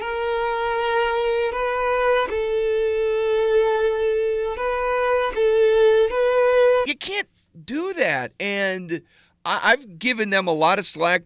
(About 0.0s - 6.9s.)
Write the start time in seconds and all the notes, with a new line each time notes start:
0.00 A#4
1.52 B4
2.30 A4
4.56 B4
5.35 A4
6.10 B4